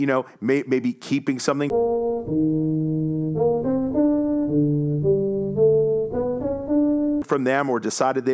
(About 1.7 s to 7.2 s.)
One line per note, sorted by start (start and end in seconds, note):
1.70 2.25 A#3
2.27 3.35 D#3
3.35 3.62 A#3
3.63 3.91 C4
3.93 4.48 D4
4.48 5.02 D3
5.02 5.55 G3
5.55 6.10 A3
6.12 6.40 B3
6.40 6.67 C#4
6.67 7.22 D4